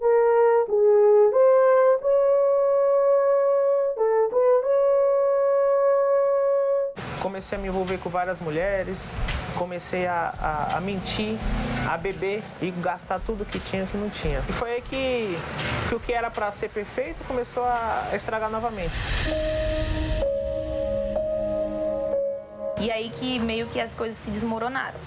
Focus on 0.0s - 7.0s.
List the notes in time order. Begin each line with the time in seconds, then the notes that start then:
0.00 A#4
0.68 G#4
1.32 C5
2.01 C#5
3.97 A4
4.32 B4
4.62 C#5